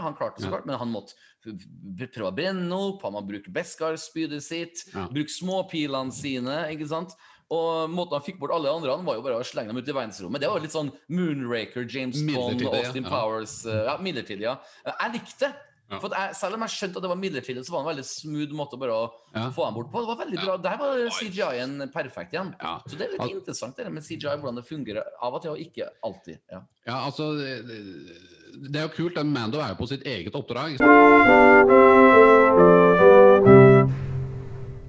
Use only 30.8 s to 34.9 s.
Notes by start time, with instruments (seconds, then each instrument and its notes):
30.80 tuba D4, trombone F4, horn A4, trumpet F5
31.25 tuba B3, trombone D4, horn G4
31.67 trombone C4, tuba C4, trumpet E5
32.13 tuba A3, horn A4
32.55 tuba F3, trumpet D5
32.96 tuba G3, trombone B3, horn G4
33.44 tuba C3, trombone G3, trumpet E5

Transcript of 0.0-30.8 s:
Han klarte det så klart, men han måtte prøve å brenne opp, han må bruke Beskar-spydet sitt, bruke småpilene sine, ikke sant? Og måten han fikk bort alle andre han var jo bare å slenge dem ut i verdensrommet. Det var litt sånn Moonraker, James Bond, Austin Ja. Powers eh, Ja, midlertidig, ja. Jeg likte det. Ja. For jeg, selv om jeg skjønte at det var midlertidig, så var det en veldig smooth måte bare å Ja. få dem bort på. Det var veldig bra. Der var CGI-en perfekt igjen. Ja. Så det er litt Al- interessant det med CGI, hvordan det fungerer av og til, og ikke alltid. Ja. Ja, altså Det det er jo kult. den Mando er jo på sitt eget oppdrag.